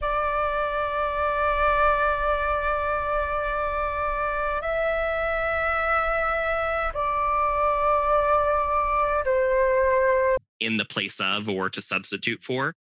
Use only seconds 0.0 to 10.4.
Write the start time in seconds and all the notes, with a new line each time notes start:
0.01 D5
4.62 E5
6.93 D5
9.24 C5